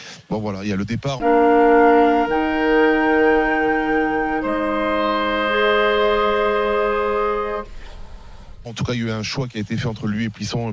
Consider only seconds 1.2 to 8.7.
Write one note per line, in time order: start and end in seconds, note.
1.20 2.27 A#3
1.20 2.28 D4
1.20 4.42 A#4
1.20 2.27 F5
2.27 4.41 D#3
2.27 5.49 D#4
2.27 4.43 G5
4.42 7.65 G#3
4.42 7.63 C5
4.42 7.65 D#5
5.49 7.64 G#4